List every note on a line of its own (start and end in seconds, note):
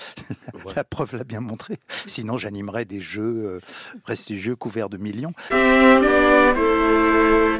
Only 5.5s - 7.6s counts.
5.50 6.04 C4
5.50 6.01 C4
5.50 6.55 G4
5.50 6.00 E5
6.01 6.55 B3
6.01 6.53 D4
6.01 6.53 D5
6.55 7.60 A3
6.55 7.60 E4
6.55 7.60 A4
6.55 7.60 C5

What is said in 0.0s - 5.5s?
la preuve l'a bien montré. Sinon, j'animerais des jeux prestigieux couverts de millions.